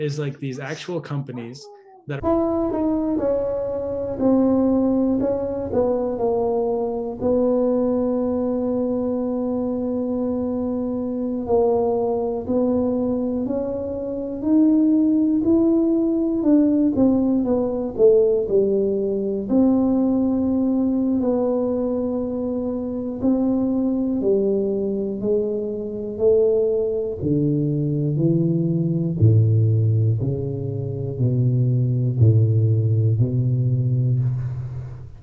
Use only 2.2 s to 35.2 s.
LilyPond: \new Staff \with { instrumentName = "tuba" } { \time 4/4 \tempo 4 = 60 e'8 dis'8 cis'4 c'4 cis'8 b8 | ais4 b2.~ | b4~ b16 ais4 b4 cis'8.~ | cis'16 dis'4 e'4 d'8 c'8 b8 a16~ |
a16 g4 c'4.~ c'16 b4~ | b4 c'4 g4 gis4 | a4 d4 e4 a,4 | cis4 b,4 a,4 b,4 | }